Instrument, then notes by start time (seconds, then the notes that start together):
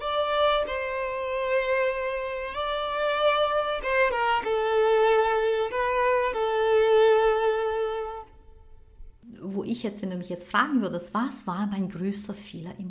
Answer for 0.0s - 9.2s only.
violin
0.00 D5
0.67 C5
2.53 D5
3.82 C5
4.11 A#4
4.44 A4
5.70 B4
6.33 A4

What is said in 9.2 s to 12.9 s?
wo ich jetzt, wenn du mich jetzt fragen würdest, was war mein größter Fehler im